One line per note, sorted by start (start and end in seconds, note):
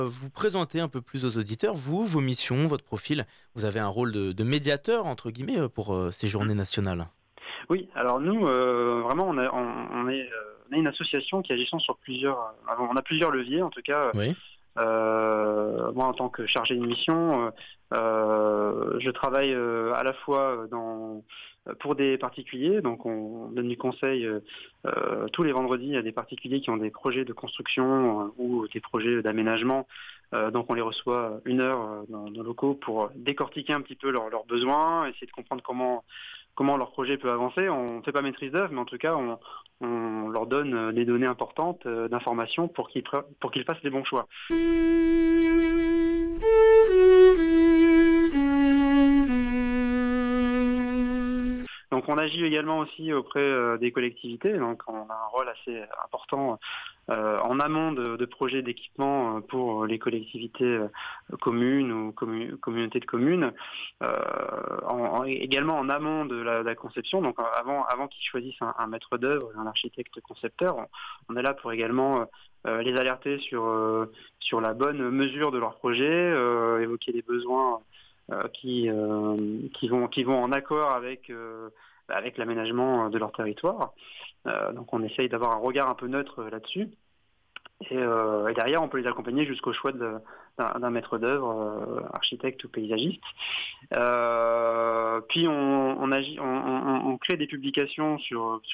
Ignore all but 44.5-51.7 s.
44.50 46.38 E4
46.42 46.87 A4
46.87 47.35 F#4
47.36 48.31 E4
48.32 49.27 C#4
49.27 51.65 B3